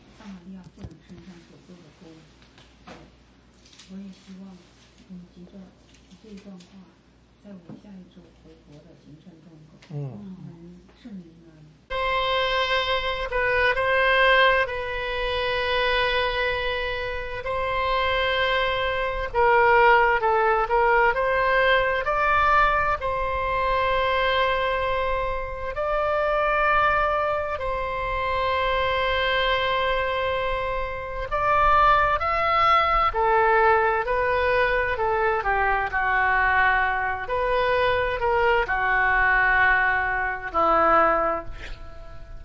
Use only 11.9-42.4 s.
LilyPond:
\new Staff \with { instrumentName = "oboe" } { \time 4/4 \tempo 4 = 65 c''4. b'8 c''4 b'4~ | b'2 c''2 | ais'4 a'8 ais'8 c''4 d''4 | c''2. d''4~ |
d''4 c''2.~ | c''4 d''4 e''4 a'4 | b'4 a'8 g'8 fis'4. b'8~ | b'8 ais'8 fis'2 e'4 | }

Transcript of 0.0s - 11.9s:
撒玛利亚妇人身上所做的工，我我也希望你藉着这一段话，在我下一周嗯能圣灵呢，